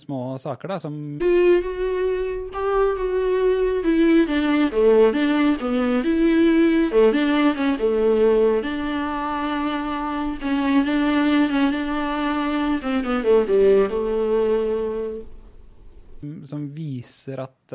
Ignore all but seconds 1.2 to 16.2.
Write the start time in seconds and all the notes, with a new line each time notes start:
1.20 F4
1.62 F#4
2.53 G4
2.96 F#4
3.83 E4
4.27 D4
4.71 A3
5.13 D4
5.60 B3
6.04 E4
6.91 A3
7.12 D4
7.54 C#4
7.78 A3
8.62 D4
10.41 C#4
10.84 D4
11.49 C#4
11.70 D4
12.82 C4
13.04 B3
13.23 A3
13.47 G3
13.89 A3